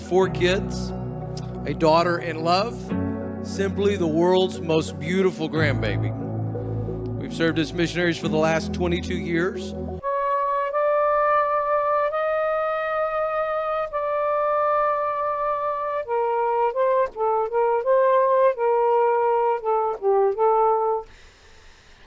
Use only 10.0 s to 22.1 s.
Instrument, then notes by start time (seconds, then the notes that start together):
saxophone
10.00 C#5
10.71 D5
12.10 D#5
13.90 D5
16.05 A#4
16.73 C5
17.14 A4
17.48 A#4
17.83 C5
18.55 A#4
19.60 A4
19.98 G4
20.34 A4